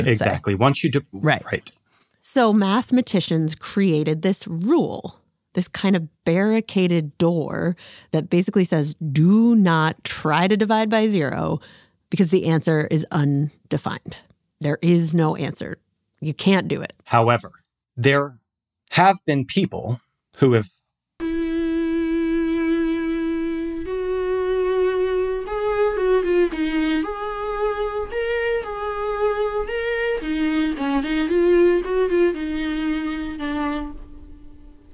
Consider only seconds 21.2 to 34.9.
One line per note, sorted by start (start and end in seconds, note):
21.20 23.85 E4
23.85 25.45 F#4
25.46 25.96 G#4
25.96 26.23 F#4
26.23 26.50 F4
26.52 27.03 D#4
27.03 28.09 G#4
28.11 28.63 A#4
28.63 29.67 G#4
29.67 30.20 A#4
30.21 30.74 D#4
30.77 31.03 C#4
31.03 31.28 D#4
31.28 31.81 F4
31.84 32.09 F#4
32.09 32.34 F4
32.34 33.39 D#4
33.39 33.92 D4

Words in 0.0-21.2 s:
can, say. exactly. Once you do, Right. right. So mathematicians created this rule, this kind of barricaded door that basically says do not try to divide by zero because the answer is undefined. There is no answer. You can't do it. However, there have been people who have